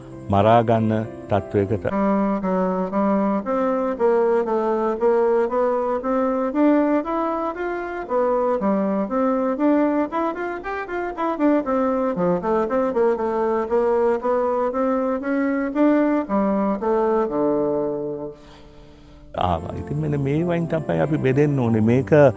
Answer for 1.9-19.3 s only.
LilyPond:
\new Staff \with { instrumentName = "bassoon" } { \time 4/4 \tempo 4 = 117 g4 fis4 g4 c'4 | ais4 a4 ais4 b4 | c'4 d'4 e'4 f'4 | b4 g4 c'4 d'4 |
e'8 f'8 g'8 f'8 e'8 d'8 c'4 | f8 a8 c'8 ais8 a4 ais4 | b4 c'4 cis'4 d'4 | g4 a4 d2 | }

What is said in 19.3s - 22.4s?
ආවා. ඉතින් මෙන මේ වයින් තමයි අපි බෙදෙන්න ඕනේ මේක